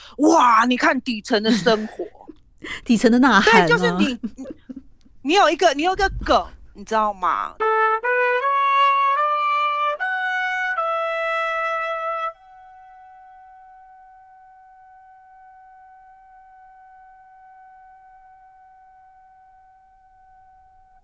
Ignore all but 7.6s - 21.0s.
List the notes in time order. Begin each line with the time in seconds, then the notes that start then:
7.60 A4
8.03 B4
8.41 C#5
9.16 D5
9.99 F#5
10.76 E5
12.33 F#5